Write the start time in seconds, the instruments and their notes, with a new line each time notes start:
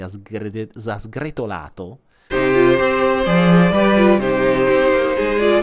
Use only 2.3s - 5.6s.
2.30 cello C3, viola D#4, violin G4 C5
2.54 viola F4
2.76 cello C4, viola G4, violin C5
3.25 cello F3, viola G#4, violin D5
3.71 cello G3, viola G4, violin B4
3.96 viola F4
4.19 cello C3, viola D#4, violin G4 C5
4.69 cello C4
4.92 cello A#3
5.15 cello G#3, violin G#4
5.39 viola F4, violin D5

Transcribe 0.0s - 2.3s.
ha, sgre- ha sgretolato